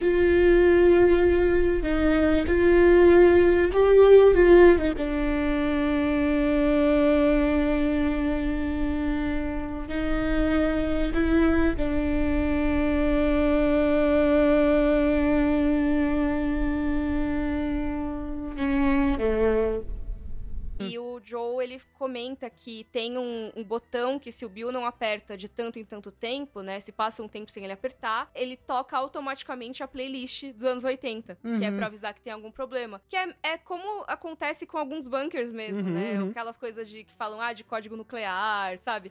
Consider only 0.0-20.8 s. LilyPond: \new Staff \with { instrumentName = "viola" } { \time 4/4 \tempo 4 = 97 f'2. dis'4 | f'2 g'4 f'8. dis'16 | d'1~ | d'1 |
dis'2 e'4 d'4~ | d'1~ | d'1~ | d'2 cis'4 a4 | }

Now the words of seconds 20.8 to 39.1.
E o Joe, ele comenta que tem um, um botão que se o Bill não aperta de tanto em tanto tempo, né? Se passa um tempo sem ele apertar, ele toca automaticamente a playlist dos anos 80. Que é Uhum. pra avisar que tem algum problema. Que é, é como acontece com alguns bunkers mesmo, Uhum, né? uhum. Aquelas coisas de que falam, ah, de código nuclear, sabe?